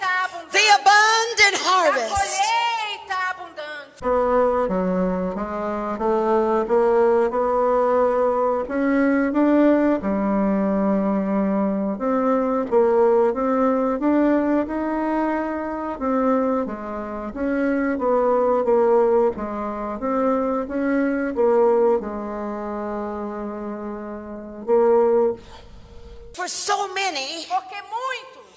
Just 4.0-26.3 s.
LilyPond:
\new Staff \with { instrumentName = "bassoon" } { \time 4/4 \tempo 4 = 90 b4 fis4 gis4 a4 | ais4 b2 cis'4 | d'4 g2. | c'4 ais4 c'4 d'4 |
dis'2 c'4 gis4 | cis'4 b4 ais4 gis4 | c'4 cis'4 ais4 gis4~ | gis2. ais4 | }